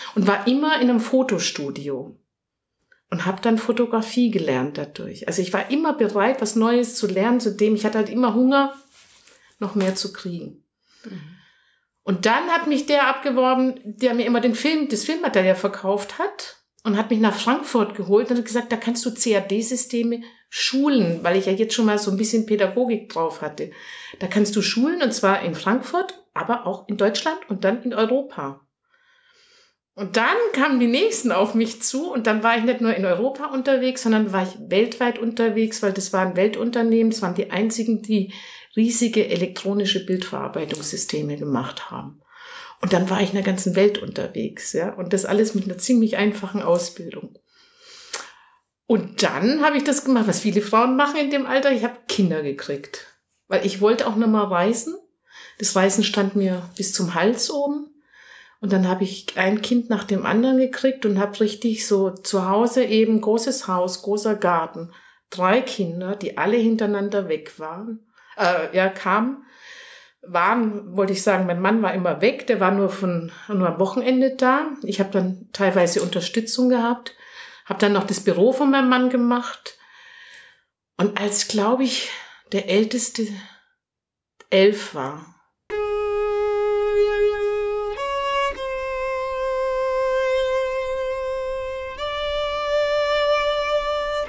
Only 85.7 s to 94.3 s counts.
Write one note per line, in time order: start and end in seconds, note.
85.70 87.96 G#4
87.96 88.53 C#5
88.56 91.97 C5
91.97 94.26 D5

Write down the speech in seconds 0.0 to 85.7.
und war immer in einem Fotostudio und habe dann Fotografie gelernt dadurch. Also ich war immer bereit, was Neues zu lernen, zudem ich hatte halt immer Hunger, noch mehr zu kriegen. Mhm. Und dann hat mich der abgeworben, der mir immer den Film, das Filmmaterial verkauft hat und hat mich nach Frankfurt geholt und hat gesagt, da kannst du CAD-Systeme schulen, weil ich ja jetzt schon mal so ein bisschen Pädagogik drauf hatte. Da kannst du schulen und zwar in Frankfurt, aber auch in Deutschland und dann in Europa. Und dann kamen die nächsten auf mich zu und dann war ich nicht nur in Europa unterwegs, sondern war ich weltweit unterwegs, weil das waren Weltunternehmen, das waren die einzigen, die riesige elektronische Bildverarbeitungssysteme gemacht haben. Und dann war ich in der ganzen Welt unterwegs, ja, und das alles mit einer ziemlich einfachen Ausbildung. Und dann habe ich das gemacht, was viele Frauen machen in dem Alter. Ich habe Kinder gekriegt. Weil ich wollte auch noch mal reisen. Das Reisen stand mir bis zum Hals oben. Und dann habe ich ein Kind nach dem anderen gekriegt und habe richtig so zu Hause eben großes Haus, großer Garten, drei Kinder, die alle hintereinander weg waren, äh, ja kamen, waren, wollte ich sagen, mein Mann war immer weg, der war nur von nur am Wochenende da. Ich habe dann teilweise Unterstützung gehabt, habe dann noch das Büro von meinem Mann gemacht. Und als, glaube ich, der Älteste elf war,